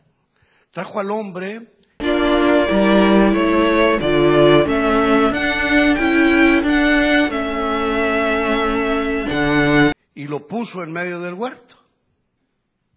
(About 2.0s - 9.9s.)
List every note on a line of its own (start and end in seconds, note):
2.00 2.67 A#3
2.00 2.66 D4
2.00 2.69 F4
2.00 3.34 D5
2.66 3.33 G3
2.66 3.98 E4
2.66 3.34 A#4
3.33 3.99 A3
3.33 9.92 A4
3.33 4.00 C#5
4.00 4.65 D3
4.00 4.65 F4
4.00 4.66 D5
4.65 5.30 A3
4.65 5.31 C#4
4.65 5.33 E5
5.30 5.96 D4
5.30 5.99 D4
5.30 5.95 F#5
5.95 6.63 C#4
5.95 6.63 E4
5.95 6.61 G5
6.63 7.28 D4
6.63 7.29 D4
6.63 7.30 F#5
7.28 9.26 A3
7.28 9.25 C#4
7.28 9.28 E5
9.25 9.92 D3
9.25 9.91 D4
9.25 9.92 F#5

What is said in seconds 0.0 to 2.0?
trajo al hombre